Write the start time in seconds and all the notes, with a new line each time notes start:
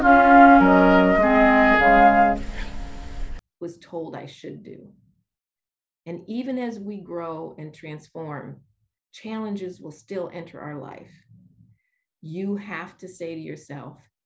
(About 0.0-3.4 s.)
0.00 C#4 F4 F5
0.59 F#3 A#4 D#5
1.16 G#3 C4 G#4
1.78 C#3 G#3 F5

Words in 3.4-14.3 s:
was told I should do. And even as we grow and transform, challenges will still enter our life. You have to say to yourself,